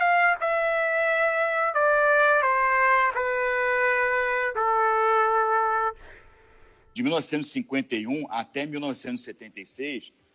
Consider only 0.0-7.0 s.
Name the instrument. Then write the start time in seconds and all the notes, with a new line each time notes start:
trumpet
0.00 F5
0.40 E5
1.74 D5
2.42 C5
3.15 B4
4.55 A4